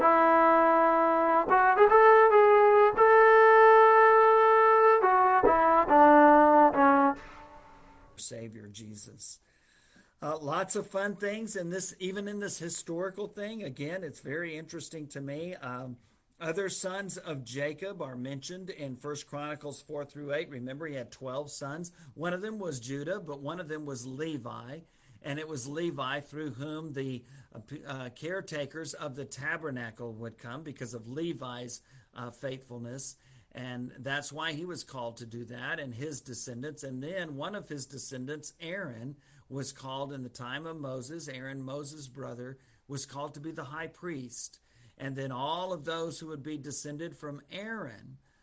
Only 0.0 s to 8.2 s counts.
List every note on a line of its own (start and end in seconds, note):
0.00 1.47 E4
1.49 1.77 F#4
1.77 1.87 G#4
1.90 2.30 A4
2.30 2.93 G#4
2.97 5.02 A4
5.02 5.44 F#4
5.45 5.87 E4
5.89 6.72 D4
6.73 7.15 C#4